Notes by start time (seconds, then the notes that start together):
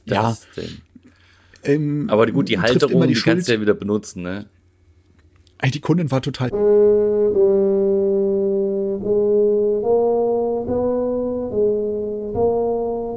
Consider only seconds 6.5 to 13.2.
6.52 G#3
7.33 G3
9.03 G#3
9.83 A#3
10.67 B3
11.50 G#3
12.34 A#3